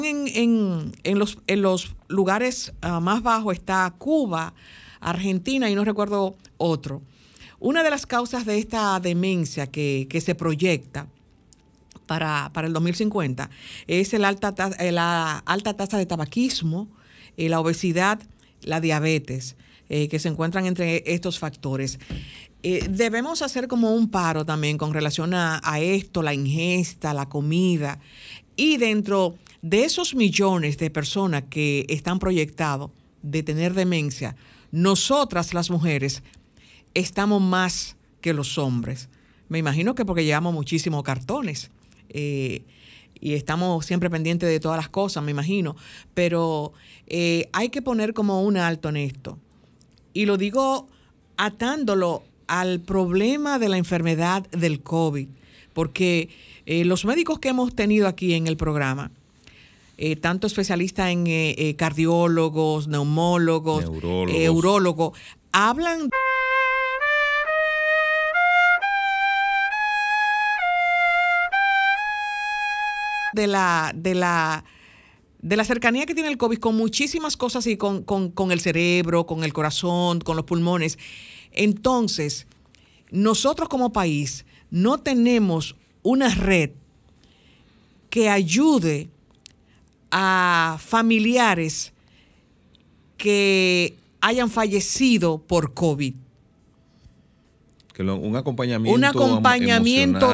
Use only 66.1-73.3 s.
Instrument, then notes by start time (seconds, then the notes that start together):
trumpet
66.12 C5
67.00 D5
67.45 D#5
68.33 F5
68.81 G5
69.70 G#5
70.58 F5
71.51 G5
71.96 G#5